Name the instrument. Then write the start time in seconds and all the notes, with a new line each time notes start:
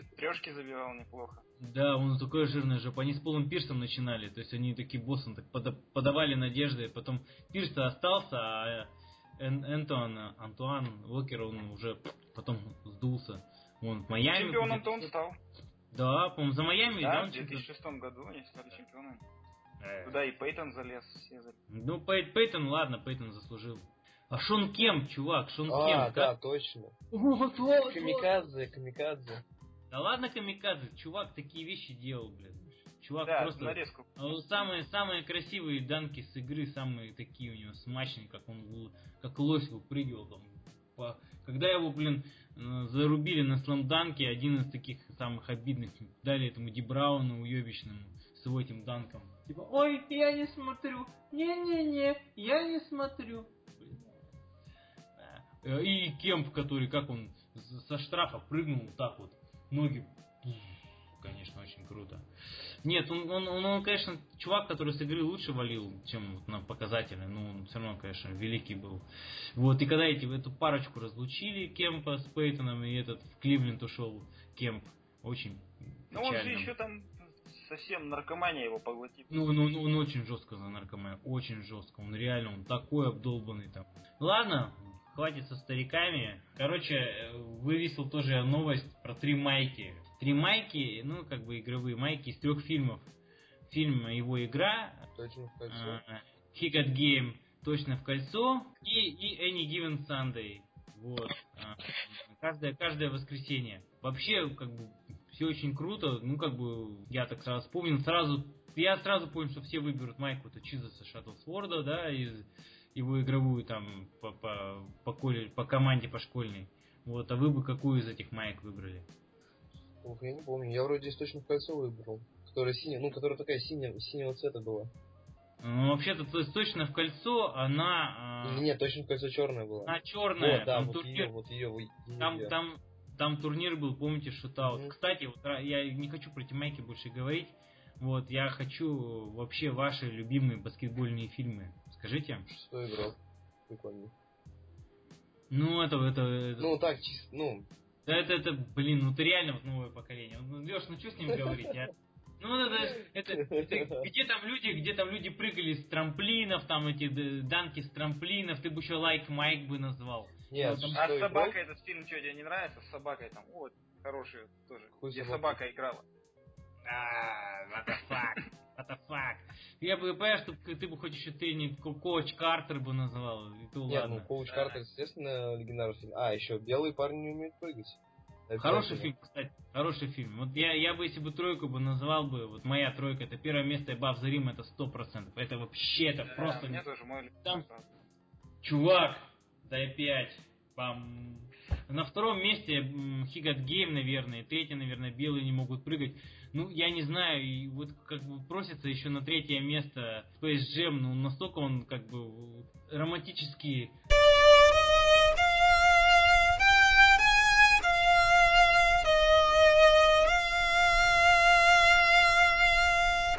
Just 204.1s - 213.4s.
violin
204.10 D5
204.71 D#5
205.36 F5
206.59 G5
207.18 G#5
207.83 F5
209.04 D#5
210.27 F5